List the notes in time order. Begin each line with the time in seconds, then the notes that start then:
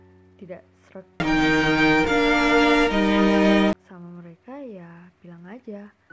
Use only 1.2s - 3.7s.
1.20 D#3 D#4 A#4
1.26 G5
2.06 A#3 D4 F5
2.89 G3 D#4 D#5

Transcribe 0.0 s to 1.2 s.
tidak serak